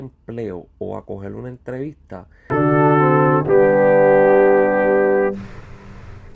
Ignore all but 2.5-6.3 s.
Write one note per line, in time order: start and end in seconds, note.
2.50 3.44 D3
2.50 2.98 D4
2.50 3.44 F#4
2.50 3.44 A4
2.98 3.45 C4
3.46 5.34 G3
3.46 5.33 B3
3.46 5.33 D4
3.46 5.35 G4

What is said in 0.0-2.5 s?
empleo o a coger una entrevista